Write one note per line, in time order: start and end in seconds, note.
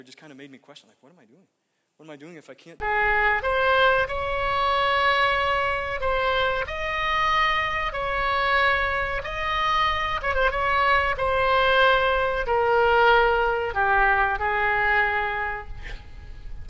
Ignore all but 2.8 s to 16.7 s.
2.80 3.42 G#4
3.42 4.07 C5
4.08 6.00 C#5
6.00 6.65 C5
6.67 7.92 D#5
7.92 9.21 C#5
9.23 10.20 D#5
10.22 10.34 C#5
10.34 10.50 C5
10.50 11.15 C#5
11.17 12.46 C5
12.46 13.74 A#4
13.74 14.38 G4
14.38 15.67 G#4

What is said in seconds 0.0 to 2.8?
just kind of made me question like, what am I doing? What am I doing if I can't